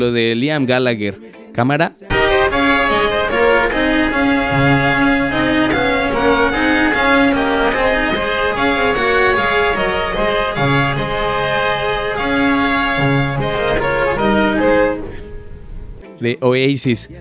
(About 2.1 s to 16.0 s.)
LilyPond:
<<
  \new Staff \with { instrumentName = "violin" } { \time 4/4 \tempo 4 = 149 dis''4 f''4 dis''4 cis''4 | dis''4 f''2. | dis''4 f''4 fis''2 | f''4 dis''2. |
f''4 fis''4 f''4 dis''4~ | dis''4 f''4 dis''2~ | dis''4 f''2. | dis''4 cis''4 dis''4 c''4 | }
  \new Staff \with { instrumentName = "oboe" } { \time 4/4 ais'8 c''8 cis''4. c''8 ais'4 | gis'1~ | gis'2 ais'4 gis'4~ | gis'4 g'4 gis'4 c''4 |
cis''1 | c''4 cis''4 c''2~ | c''4 cis''2. | c''4 ais'8. gis'16 ais'4 gis'4 | }
  \new Staff \with { instrumentName = "cello" } { \time 4/4 g'4 gis'2 f'4 | dis'4 cis'2. | dis'4 cis'2 dis'4 | cis'4 ais4 c'8 dis'8 gis'4~ |
gis'4 fis'4 gis'4 ais'4 | gis'1~ | gis'1~ | gis'8 ais8 f'4 dis'2 | }
  \new Staff \with { instrumentName = "double bass" } { \time 4/4 dis'4 cis'4 gis4 ais4 | c'4 cis'4 cis4 cis'4 | c'4 b4 ais4 c'4 | cis'2 c'4 gis4 |
cis'8 c'8 ais4 gis4 fis4 | gis4 cis4 gis2~ | gis4 cis'2 cis4 | gis2 g4 gis4 | }
>>